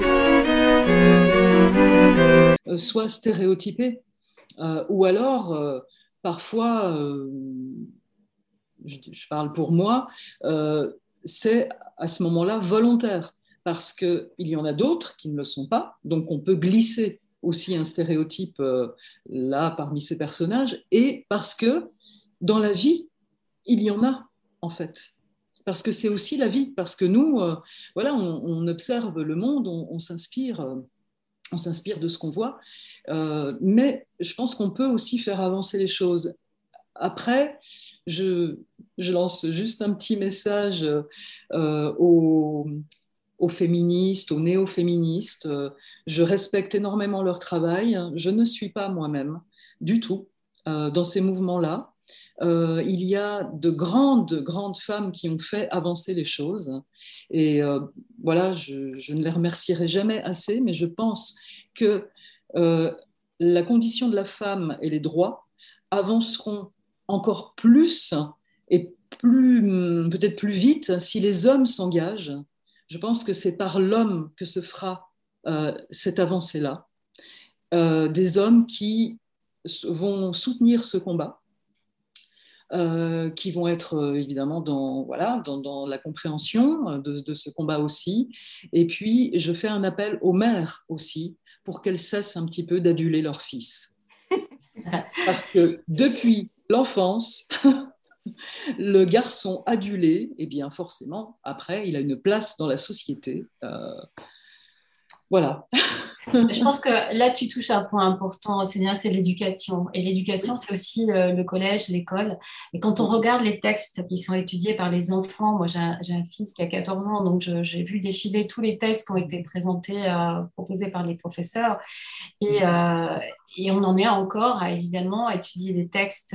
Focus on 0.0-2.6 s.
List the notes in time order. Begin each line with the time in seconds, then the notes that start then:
0.00 A#3 C#4 F#4 C#5
0.25 E4
0.43 B3 D#4 D#5
0.84 F3 G#4 C#5
1.28 F#3 A#3 F#4
1.51 E4
1.72 G3 B3 D4 B4
1.92 F#3
2.15 E3 G4 C5